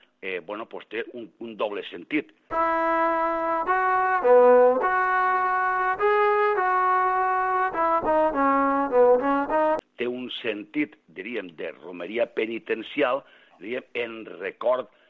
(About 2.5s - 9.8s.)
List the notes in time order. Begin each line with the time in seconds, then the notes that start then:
2.51 E4
3.66 F#4
4.22 B3
4.81 F#4
5.98 G#4
6.56 F#4
7.73 E4
8.05 D#4
8.33 C#4
8.90 B3
9.19 C#4
9.50 D#4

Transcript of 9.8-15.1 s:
Té un sentit, diríem, de romeria penitencial, diríem, en record